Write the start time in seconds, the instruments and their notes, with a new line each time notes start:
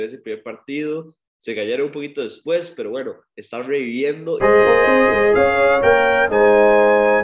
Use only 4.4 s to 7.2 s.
4.40 tuba G#3, trombone G#4, horn C5, trumpet D#5
4.66 tuba A#3
4.85 tuba C4
5.10 tuba G#3
5.34 tuba C#4, horn C#5, trumpet F5
5.81 tuba A#3, trombone A#4, trumpet G5
6.28 tuba G#3, trombone D#4, horn C5, trumpet G#5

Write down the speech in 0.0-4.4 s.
ese primer partido, se cayeron un poquito después, pero bueno, están reviviendo